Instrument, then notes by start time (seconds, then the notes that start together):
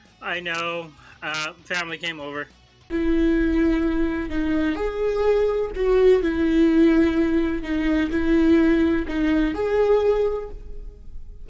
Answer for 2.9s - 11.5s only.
viola
2.90 E4
4.29 D#4
4.75 G#4
5.75 F#4
6.22 E4
7.62 D#4
8.10 E4
9.08 D#4
9.54 G#4